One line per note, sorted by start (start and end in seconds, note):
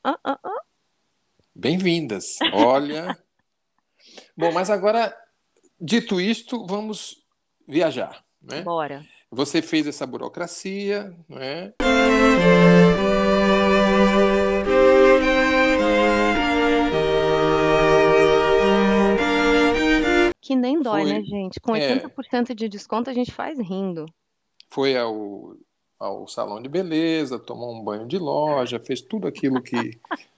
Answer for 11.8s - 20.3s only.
11.80 12.36 A3
11.80 12.39 C4
11.80 12.93 C5
11.80 12.09 F5
12.09 12.37 E5
12.36 12.93 F3
12.36 12.95 A4
12.36 14.66 D5
12.95 14.65 G3
12.95 14.65 G4
12.95 14.63 B4
14.63 15.78 C4
14.63 16.35 D#4
14.63 15.20 G4
14.63 15.21 C5
15.21 16.34 C5
15.21 15.77 G5
15.78 16.34 G#3
15.78 16.91 F5
16.34 16.92 A#3
16.34 16.92 D4
16.34 20.31 A#4
16.91 18.59 D#3
16.91 19.18 G4
16.91 19.17 D#5
18.59 19.16 G3
19.17 19.77 A#3
19.17 19.74 D4
19.17 19.73 F5
19.73 20.02 D#4
19.73 20.01 G5
20.02 20.30 D4
20.02 20.32 F4
20.02 20.30 F5